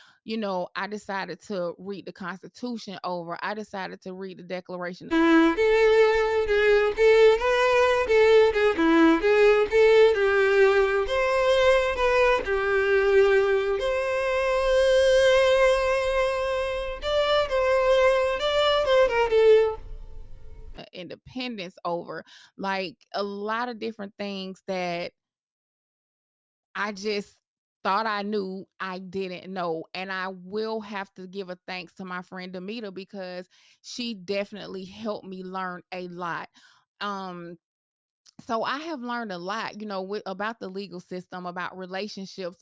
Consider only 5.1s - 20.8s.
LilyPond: \new Staff \with { instrumentName = "violin" } { \time 4/4 \tempo 4 = 131 e'4 a'2 gis'4 | a'4 b'4. a'4 gis'8 | e'4 gis'4 a'4 g'4~ | g'4 c''2 b'4 |
g'2. c''4~ | c''1~ | c''2 d''4 c''4~ | c''4 d''4 c''8 ais'8 a'4 | }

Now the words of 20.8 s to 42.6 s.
of Independence over, like a lot of different things that I just thought I knew I didn't know. And I will have to give a thanks to my friend Demita because she definitely helped me learn a lot. Um, so I have learned a lot, you know, with, about the legal system, about relationships,